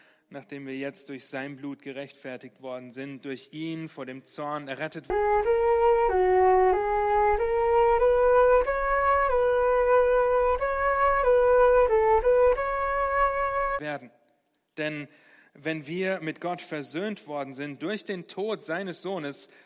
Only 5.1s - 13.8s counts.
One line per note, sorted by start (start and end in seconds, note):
5.10 5.42 G#4
5.44 6.09 A#4
6.09 6.72 F#4
6.72 7.37 G#4
7.38 7.99 A#4
7.99 8.63 B4
8.65 9.28 C#5
9.28 10.58 B4
10.59 11.23 C#5
11.23 11.87 B4
11.89 12.21 A4
12.22 12.54 B4
12.55 13.79 C#5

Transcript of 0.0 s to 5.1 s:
nachdem wir jetzt durch sein Blut gerechtfertigt worden sind, durch ihn vor dem Zorn errettet